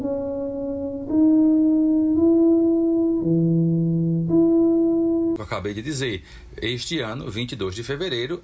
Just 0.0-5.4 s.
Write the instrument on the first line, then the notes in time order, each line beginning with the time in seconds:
tuba
0.00 C#4
1.09 D#4
2.16 E4
3.21 E3
4.29 E4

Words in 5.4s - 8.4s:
que eu acabei de dizer. Este ano, 22 de fevereiro